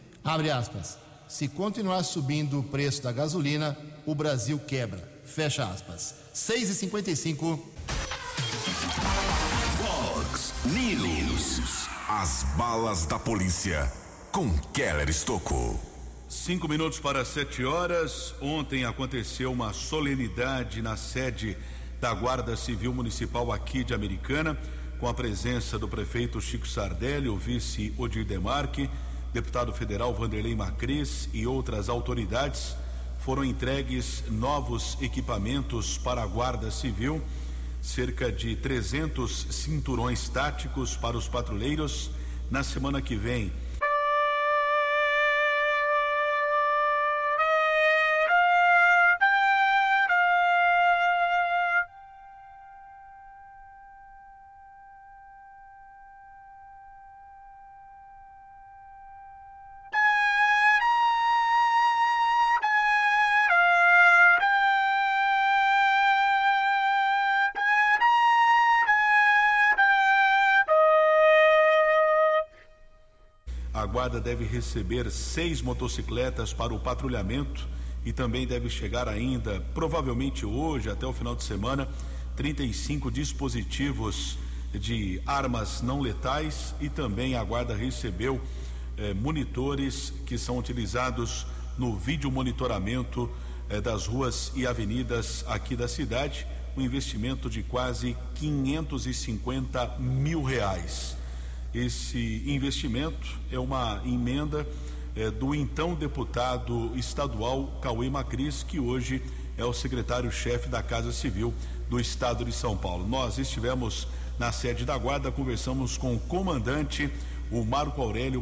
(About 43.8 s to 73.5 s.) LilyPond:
\new Staff \with { instrumentName = "trumpet" } { \time 4/4 \tempo 4 = 67 d''1 | dis''4 f''4 g''4 f''4~ | f''4 g''2.~ | g''1~ |
g''2 gis''4 ais''4~ | ais''4 gis''4 f''4 g''4~ | g''2~ g''8 gis''8 ais''4 | gis''4 g''4 dis''2 | }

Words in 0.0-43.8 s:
Abre aspas. Se continuar subindo o preço da gasolina, o Brasil quebra. Fecha aspas. 6 e 55 Fox News. As balas da polícia com Keller Estocou. Cinco minutos para sete horas. Ontem aconteceu uma solenidade na sede da Guarda Civil Municipal aqui de Americana, com a presença do prefeito Chico Sardelli, o vice Odir Demarque, deputado federal Vanderlei Macris e outras autoridades. Foram entregues novos equipamentos para a Guarda Civil, cerca de 300 cinturões táticos para os patrulheiros. Na semana que vem,